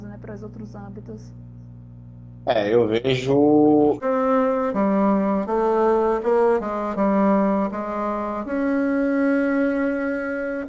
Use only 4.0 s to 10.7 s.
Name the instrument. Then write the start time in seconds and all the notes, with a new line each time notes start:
bassoon
4.01 C4
4.73 G3
5.46 A3
6.23 A#3
6.60 G#3
6.95 G3
7.71 G#3
8.45 C#4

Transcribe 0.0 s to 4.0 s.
né, para os outros âmbitos. É, eu vejo